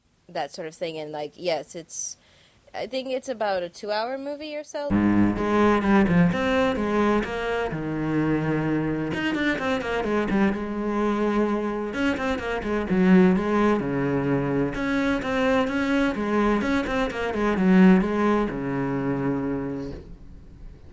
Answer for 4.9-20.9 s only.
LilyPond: \new Staff \with { instrumentName = "cello" } { \time 4/4 \tempo 4 = 128 gis,4 gis4 g8 f8 c'4 | gis4 ais4 dis2~ | dis4 dis'8 d'8 c'8 ais8 gis8 g8 | gis2. cis'8 c'8 |
ais8 gis8 fis4 gis4 cis4~ | cis4 cis'4 c'4 cis'4 | gis4 cis'8 c'8 ais8 gis8 fis4 | gis4 cis2. | }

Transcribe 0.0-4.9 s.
that sort of thing. And like, yes, it's. I think it's about a two-hour movie or so.